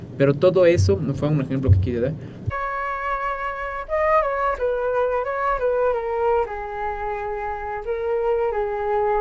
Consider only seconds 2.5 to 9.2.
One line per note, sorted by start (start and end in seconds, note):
2.50 3.86 C#5
3.88 4.21 D#5
4.21 4.56 C#5
4.58 5.24 B4
5.24 5.58 C#5
5.59 5.93 B4
5.93 6.45 A#4
6.45 7.83 G#4
7.84 8.52 A#4
8.52 9.21 G#4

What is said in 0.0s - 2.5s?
Pero todo eso, no fue un ejemplo que quise dar,